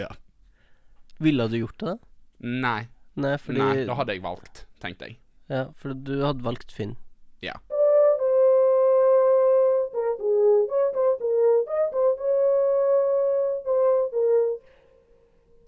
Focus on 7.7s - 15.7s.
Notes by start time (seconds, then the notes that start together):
7.70 D5
8.18 C5
9.93 A#4
10.19 G#4
10.68 C#5
10.93 C5
11.20 A#4
11.66 D#5
11.92 C5
12.17 C#5
13.64 C5
14.12 A#4